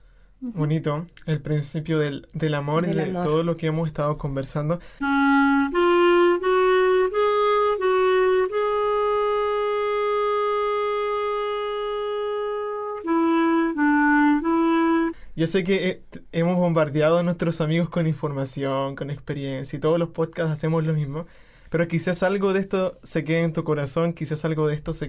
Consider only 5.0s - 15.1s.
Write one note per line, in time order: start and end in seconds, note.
5.00 5.70 C#4
5.71 6.40 F4
6.40 7.09 F#4
7.10 7.78 G#4
7.78 8.48 F#4
8.49 13.02 G#4
13.04 13.74 E4
13.74 14.41 D4
14.41 15.10 E4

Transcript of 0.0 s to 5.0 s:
Bonito, el principio del, del amor Del y de amor. todo lo que hemos estado conversando.